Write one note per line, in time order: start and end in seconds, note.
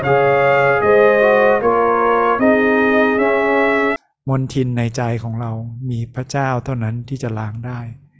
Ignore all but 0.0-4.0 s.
0.00 0.80 C#3
0.00 1.21 G#4
0.00 0.79 C#5
0.00 0.81 F5
0.81 1.61 G#3
0.81 1.61 C5
0.81 1.60 D#5
1.21 1.60 F#4
1.61 2.38 A#3
1.61 2.39 F4
1.61 2.39 A#4
1.61 2.39 C#5
2.38 3.17 C4
2.38 3.18 D#4
2.38 3.96 G#4
2.38 3.18 D#5
3.17 3.96 C#4
3.17 3.96 E5